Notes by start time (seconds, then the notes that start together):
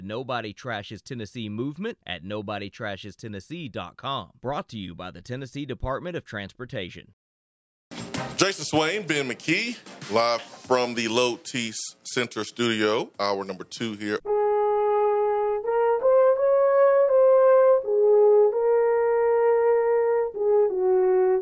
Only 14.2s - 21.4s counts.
14.25 G#4
15.64 A#4
16.01 C5
16.36 C#5
17.08 C5
17.83 G#4
18.52 A#4
20.34 G#4
20.69 F#4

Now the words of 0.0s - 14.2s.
Nobody Trashes Tennessee movement at NobodyTrashesTennessee.com. Brought to you by the Tennessee Department of Transportation. Jason Swain, Ben McKee, live from the Low T Center studio, hour number two here